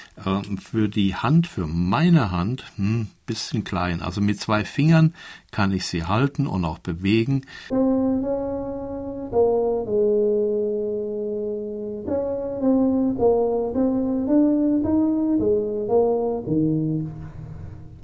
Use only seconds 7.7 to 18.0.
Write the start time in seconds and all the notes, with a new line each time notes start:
7.70 C4
8.21 C#4
9.32 A#3
9.85 G#3
12.07 C#4
12.60 C4
13.18 A#3
13.74 C4
14.27 D4
14.83 D#4
15.39 G#3
15.88 A#3
16.46 D#3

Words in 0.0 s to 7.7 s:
Ähm, für die Hand, für meine Hand, hm, bisschen klein. Also mit zwei Fingern kann ich sie halten und auch bewegen.